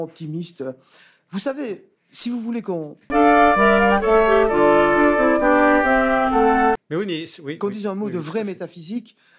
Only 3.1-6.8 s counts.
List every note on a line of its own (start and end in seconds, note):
3.10 3.55 D4
3.10 3.56 A4
3.10 4.00 D5
3.10 3.56 F5
3.55 4.01 G3
3.55 4.00 A#4
3.55 3.79 E5
3.79 3.90 F5
3.90 4.01 G5
4.00 4.50 A3
4.00 4.22 A4
4.00 4.46 C#5
4.00 4.49 E5
4.26 4.49 G4
4.47 4.94 D3
4.47 5.17 F4
4.47 5.39 A4
4.47 5.83 D5
4.94 5.17 D4
5.17 5.38 C4
5.17 5.39 E4
5.38 5.82 B3
5.38 5.84 D4
5.38 6.31 G4
5.82 6.28 C4
5.82 6.75 C4
5.82 6.29 E5
6.30 6.75 A3
6.30 6.75 A4
6.30 6.75 F#5